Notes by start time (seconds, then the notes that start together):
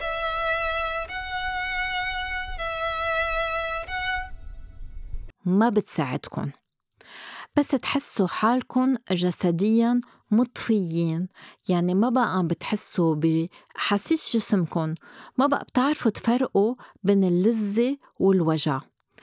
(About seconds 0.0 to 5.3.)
0.00 E5
1.08 F#5
2.58 E5
3.87 F#5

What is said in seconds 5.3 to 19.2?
ما بتساعدكُن بس تحسّوا حالكُن جسديّاً مطفيّين. يعني ما بقى عم بتحسّوا بي أحاسيس جسمكُن. ما بقى بتعرفوا تفرقوا بين اللّذة والوجع.